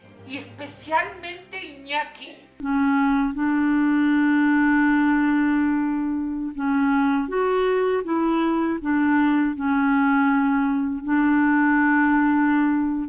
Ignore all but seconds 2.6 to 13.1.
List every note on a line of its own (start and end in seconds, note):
2.60 3.34 C#4
3.34 6.52 D4
6.55 7.28 C#4
7.28 8.03 F#4
8.04 8.79 E4
8.81 9.55 D4
9.55 11.04 C#4
11.04 13.08 D4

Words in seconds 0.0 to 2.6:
y especialmente Iñaki,